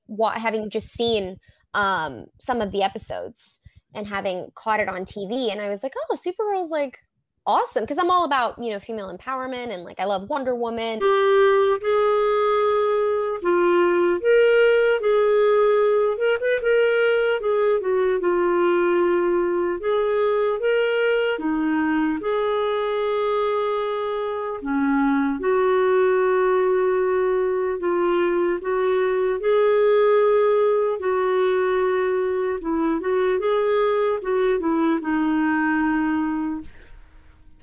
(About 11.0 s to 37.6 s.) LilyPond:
\new Staff \with { instrumentName = "clarinet" } { \time 4/4 \tempo 4 = 75 g'4 gis'2 f'4 | ais'4 gis'4. ais'16 b'16 ais'4 | gis'8 fis'8 f'2 gis'4 | ais'4 dis'4 gis'2~ |
gis'4 cis'4 fis'2~ | fis'4 f'4 fis'4 gis'4~ | gis'4 fis'2 e'8 fis'8 | gis'4 fis'8 e'8 dis'2 | }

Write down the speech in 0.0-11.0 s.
wa- having just seen um, some of the episodes and having caught it on TV. And I was like, oh, Supergirl's like awesome. Because I'm all about, you know, female empowerment and like I love Wonder Woman.